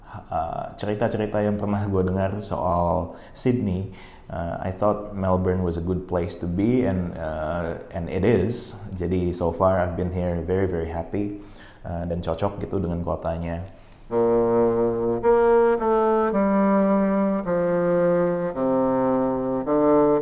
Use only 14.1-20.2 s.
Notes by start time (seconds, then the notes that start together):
14.10 A#2
15.22 A#3
15.79 A3
16.32 G3
17.44 F3
18.53 C3
19.65 D3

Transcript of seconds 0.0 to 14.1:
uh, cerita-cerita yang pernah gue dengar soal Sydney, uh, I thought Melbourne was a good place to be and uh, and it is. Jadi so far I've been here very very happy uh, dan cocok gitu dengan kotanya.